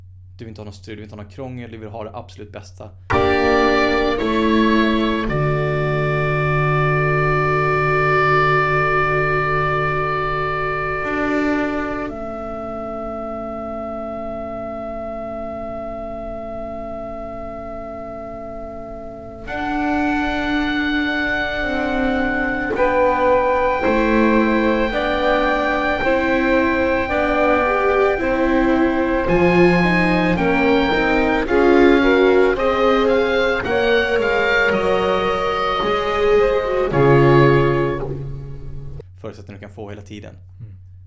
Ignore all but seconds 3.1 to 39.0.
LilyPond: <<
  \new Staff \with { instrumentName = "oboe" } { \time 4/4 \tempo 4 = 55 d''4 cis''4 d''2~ | d''1~ | d''16 e''2.~ e''8.~ | e''2. fis''4~ |
fis''2 g''2~ | g''1 | gis''4 g''4 f''4 dis''8 f''8 | fis''8 f''8 dis''2 cis''4 | }
  \new Staff \with { instrumentName = "saxophone" } { \time 4/4 g'4 a'2.~ | a'1~ | a'1~ | a'1~ |
a'2 b'4 c''4 | d''4 c''4 d''4 c''4~ | c''4 ais'4 gis'8 ais'8 c''4 | cis''2~ cis''8 c''8 gis'4 | }
  \new Staff \with { instrumentName = "viola" } { \time 4/4 d'4 e'4 fis'2~ | fis'1~ | fis'16 cis'2.~ cis'8.~ | cis'2. d'4~ |
d'2. e'4 | d'4 e'4 d'8 g'8 e'4 | f'8 dis'8 cis'8 dis'8 f'8 fis'8 gis'4 | ais'2 gis'8. fis'16 f'4 | }
  \new Staff \with { instrumentName = "double bass" } { \time 4/4 ais4 a4 d2~ | d2.~ d16 d'8.~ | d'16 a2.~ a8.~ | a2. d'4~ |
d'4 c'4 b4 a4 | b4 c'4 b4 c'4 | f4 ais8 c'8 cis'4 c'4 | ais8 gis8 fis4 gis4 cis4 | }
>>